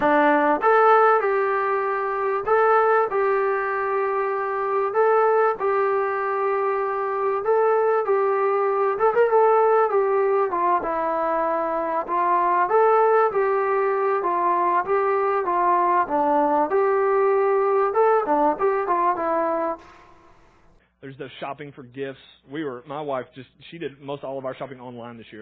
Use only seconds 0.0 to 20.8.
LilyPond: \new Staff \with { instrumentName = "trombone" } { \time 4/4 \tempo 4 = 97 d'4 a'4 g'2 | a'4 g'2. | a'4 g'2. | a'4 g'4. a'16 ais'16 a'4 |
g'4 f'8 e'2 f'8~ | f'8 a'4 g'4. f'4 | g'4 f'4 d'4 g'4~ | g'4 a'8 d'8 g'8 f'8 e'4 | }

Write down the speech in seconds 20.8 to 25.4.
There's the shopping for gifts. We were, my wife just, she did most all of our shopping online this year.